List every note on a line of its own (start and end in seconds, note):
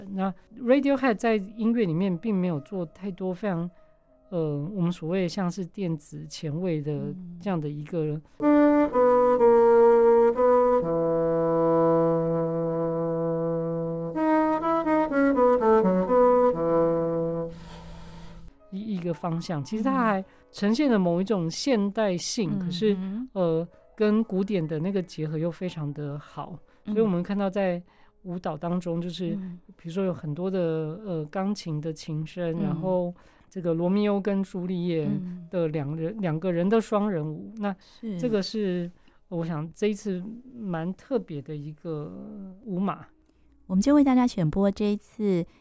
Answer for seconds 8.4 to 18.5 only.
8.40 8.88 D4
8.92 9.38 B3
9.38 10.33 A#3
10.34 10.81 B3
10.81 14.14 E3
14.14 14.61 D#4
14.61 14.84 E4
14.84 15.08 D#4
15.09 15.33 C#4
15.34 15.57 B3
15.59 15.82 A3
15.82 16.06 F#3
16.06 16.52 B3
16.52 17.47 E3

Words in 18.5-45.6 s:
一、嗯、一个方向。其实它还呈现了某一种现代性，嗯、可是呃，跟古典的那个结合又非常的好。嗯、所以我们看到在舞蹈当中，就是比如说有很多的呃钢琴的琴声，嗯、然后。这个罗密欧跟朱丽叶的两人、嗯、两个人的双人舞，那这个是我想这一次蛮特别的一个舞码。我们就为大家选播这一次